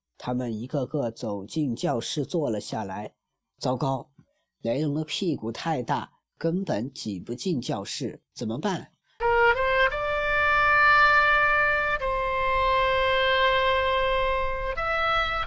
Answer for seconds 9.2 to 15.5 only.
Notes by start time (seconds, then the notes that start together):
9.20 A#4
9.55 C5
9.90 D5
12.00 C5
14.76 E5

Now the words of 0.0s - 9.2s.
他们一个个走进教室，坐了下来。糟糕，雷龙的屁股太大，根本挤不进教室，怎么办？